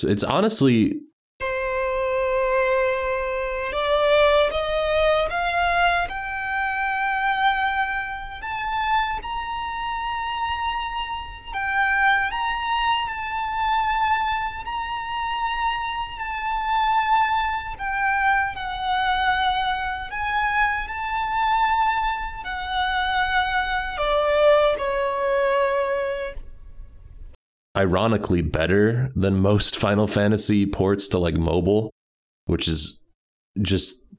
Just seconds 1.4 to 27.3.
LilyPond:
\new Staff \with { instrumentName = "violin" } { \time 4/4 \tempo 4 = 77 c''2. d''4 | dis''4 f''4 g''2~ | g''4 a''4 ais''2~ | ais''4 g''4 ais''4 a''4~ |
a''4 ais''2 a''4~ | a''4 g''4 fis''2 | gis''4 a''2 fis''4~ | fis''4 d''4 cis''2 | }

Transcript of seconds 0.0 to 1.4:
It's honestly,